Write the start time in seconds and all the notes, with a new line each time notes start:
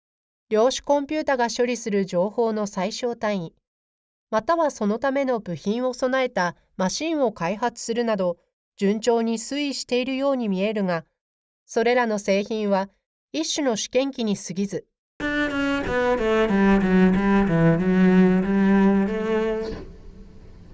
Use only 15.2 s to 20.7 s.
15.20 D4
15.50 C#4
15.87 B3
16.18 A3
16.49 G3
16.81 F#3
17.15 G3
17.48 E3
17.78 F#3
18.43 G3
19.07 A3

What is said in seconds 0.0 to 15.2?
量子コンピュータが処理する情報の最小単位、またはそのための部品を備えたマシンを開発するなど、順調に推移しているように見えるが、それらの製品は一種の試験機に過ぎず、